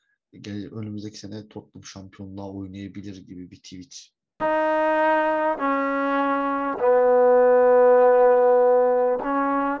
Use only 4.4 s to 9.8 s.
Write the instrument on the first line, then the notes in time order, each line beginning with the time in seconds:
trombone
4.40 D#4
5.58 C#4
6.79 B3
9.23 C#4